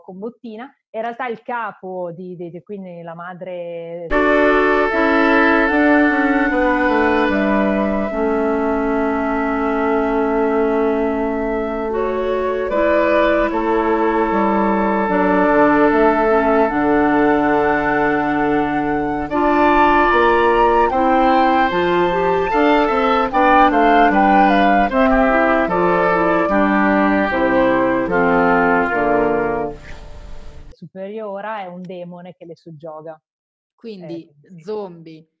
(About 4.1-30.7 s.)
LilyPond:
<<
  \new Staff \with { instrumentName = "flute" } { \time 4/4 \tempo 4 = 75 d''4 e''4 fis''2 | e''1~ | e''4.~ e''16 cis''4 d''4 cis''16~ | cis''4.~ cis''16 d''4 e''4 fis''16~ |
fis''2. a''4 | ais''4 g''4 a''2 | g''8 f''8 g''8 f''8 e''4 d''4~ | d''4 c''4 a'4 ais'4 | }
  \new Staff \with { instrumentName = "oboe" } { \time 4/4 a'2. b'4~ | b'4 a'2.~ | a'2~ a'8. b'4 a'16~ | a'1~ |
a'2. d''4~ | d''4 c''2 f''8 e''8 | d''8 c''8 b'4 c''16 g'8. a'4 | g'2 f'2 | }
  \new Staff \with { instrumentName = "clarinet" } { \time 4/4 fis'4 e'4 d'2~ | d'4 cis'2.~ | cis'4.~ cis'16 fis'4 e'4~ e'16~ | e'4.~ e'16 d'4. cis'8 d'16~ |
d'2. f'4~ | f'4 e'4 f'8 g'8 a'4 | d'2 c'8 e'8 f'8 e'8 | d'4 e'4 c'4 ais4 | }
  \new Staff \with { instrumentName = "bassoon" } { \time 4/4 d'4 cis'4 d'8 cis'8 b8 a8 | g4 a2.~ | a2~ a8. gis4 a16~ | a8. g4 fis8 d8 a4 d16~ |
d2. d'4 | ais4 c'4 f4 d'8 c'8 | b8 a8 g4 c'4 f4 | g4 c4 f4 d4 | }
>>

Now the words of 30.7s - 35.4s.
superiora, è un demone che le soggioga. Quindi eh, zombie,